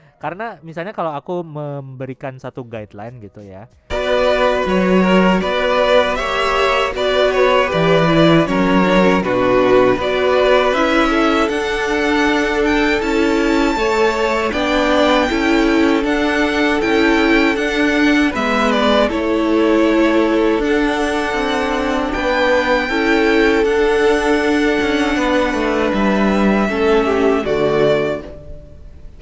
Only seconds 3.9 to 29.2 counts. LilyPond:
<<
  \new Staff \with { instrumentName = "violin" } { \time 4/4 \tempo 4 = 79 d''4 cis''4 d''4 e''4 | d''8 cis''8 d''4 cis''4 b'4 | d''4 e''4 fis''4. g''8 | a''2 g''2 |
fis''4 g''4 fis''4 e''8 d''8 | cis''2 fis''2 | g''2 fis''2~ | fis''4 e''2 d''4 | }
  \new Staff \with { instrumentName = "violin" } { \time 4/4 b'4. ais'8 b'4 cis''4 | b'2 ais'4 fis'4 | b'4. a'2~ a'8~ | a'4 cis''4 d''4 a'4~ |
a'2. b'4 | a'1 | b'4 a'2. | b'2 a'8 g'8 fis'4 | }
  \new Staff \with { instrumentName = "viola" } { \time 4/4 fis'2. g'4 | fis'4 g'8 e'8 cis'8 d'16 cis'16 d'4 | fis'4 e'4 d'2 | e'4 a'4 d'4 e'4 |
d'4 e'4 d'4 b4 | e'2 d'2~ | d'4 e'4 d'2~ | d'2 cis'4 a4 | }
  \new Staff \with { instrumentName = "cello" } { \time 4/4 b4 fis4 b4 ais4 | b4 e4 fis4 b,4 | b4 cis'4 d'2 | cis'4 a4 b4 cis'4 |
d'4 cis'4 d'4 gis4 | a2 d'4 c'4 | b4 cis'4 d'4. cis'8 | b8 a8 g4 a4 d4 | }
>>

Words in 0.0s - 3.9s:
karena misalnya kalau aku memberikan satu guideline gitu ya,